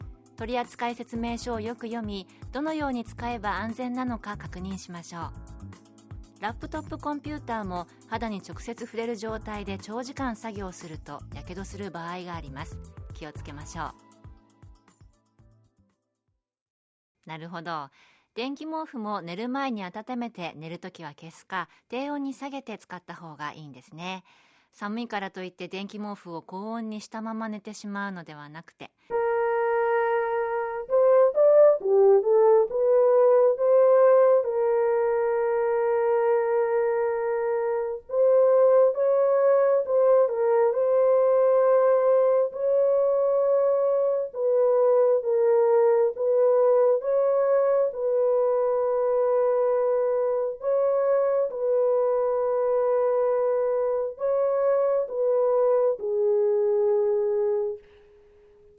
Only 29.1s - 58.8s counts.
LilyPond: \new Staff \with { instrumentName = "horn" } { \time 4/4 \tempo 4 = 67 ais'2 c''8 d''8 g'8 a'8 | b'4 c''4 ais'2~ | ais'2 c''4 cis''4 | c''8 ais'8 c''2 cis''4~ |
cis''4 b'4 ais'4 b'4 | cis''4 b'2. | cis''4 b'2. | cis''4 b'4 gis'2 | }